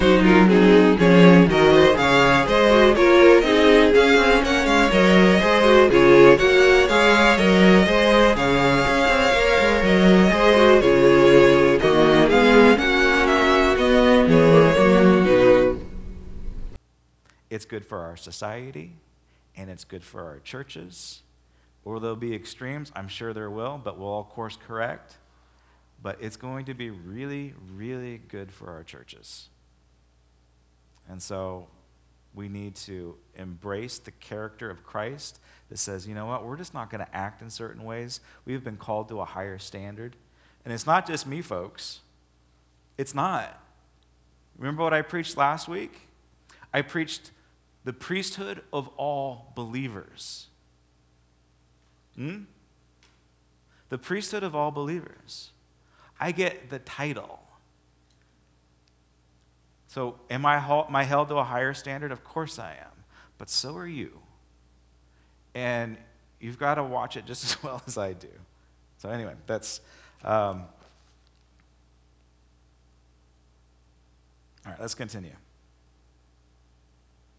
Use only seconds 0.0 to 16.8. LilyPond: <<
  \new Staff \with { instrumentName = "violin" } { \time 4/4 \tempo 4 = 122 c''8 ais'8 gis'4 cis''4 dis''4 | f''4 dis''4 cis''4 dis''4 | f''4 fis''8 f''8 dis''2 | cis''4 fis''4 f''4 dis''4~ |
dis''4 f''2. | dis''2 cis''2 | dis''4 f''4 fis''4 e''4 | dis''4 cis''2 b'4 | }
  \new Staff \with { instrumentName = "violin" } { \time 4/4 fis'8 f'8 dis'4 gis'4 ais'8 c''8 | cis''4 c''4 ais'4 gis'4~ | gis'4 cis''2 c''4 | gis'4 cis''2. |
c''4 cis''2.~ | cis''4 c''4 gis'2 | fis'4 gis'4 fis'2~ | fis'4 gis'4 fis'2 | }
  \new Staff \with { instrumentName = "viola" } { \time 4/4 dis'4 c'4 cis'4 fis'4 | gis'4. fis'8 f'4 dis'4 | cis'2 ais'4 gis'8 fis'8 | f'4 fis'4 gis'4 ais'4 |
gis'2. ais'4~ | ais'4 gis'8 fis'8 f'2 | ais4 b4 cis'2 | b4. ais16 gis16 ais4 dis'4 | }
  \new Staff \with { instrumentName = "cello" } { \time 4/4 fis2 f4 dis4 | cis4 gis4 ais4 c'4 | cis'8 c'8 ais8 gis8 fis4 gis4 | cis4 ais4 gis4 fis4 |
gis4 cis4 cis'8 c'8 ais8 gis8 | fis4 gis4 cis2 | dis4 gis4 ais2 | b4 e4 fis4 b,4 | }
>>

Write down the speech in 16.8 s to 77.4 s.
It's good for our society, and it's good for our churches. Or there'll be extremes, I'm sure there will, but we'll all course correct. But it's going to be really, really good for our churches. And so we need to embrace the character of Christ that says, you know what, we're just not going to act in certain ways. We've been called to a higher standard. And it's not just me, folks. It's not. Remember what I preached last week? I preached the priesthood of all believers. Hmm? The priesthood of all believers. I get the title. So, am I, am I held to a higher standard? Of course I am. But so are you. And you've got to watch it just as well as I do. So, anyway, that's. Um, all right, let's continue.